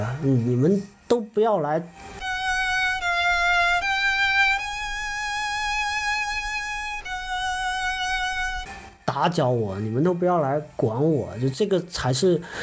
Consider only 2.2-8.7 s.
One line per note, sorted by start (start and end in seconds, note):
2.20 3.00 F#5
3.00 3.81 F5
3.81 4.58 G5
4.58 7.01 G#5
7.05 8.65 F#5